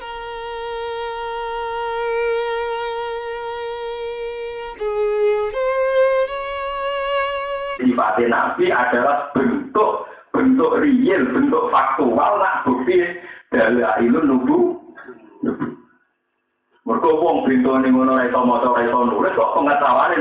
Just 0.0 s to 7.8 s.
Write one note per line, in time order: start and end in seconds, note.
0.00 4.75 A#4
4.78 5.53 G#4
5.53 6.27 C5
6.27 7.78 C#5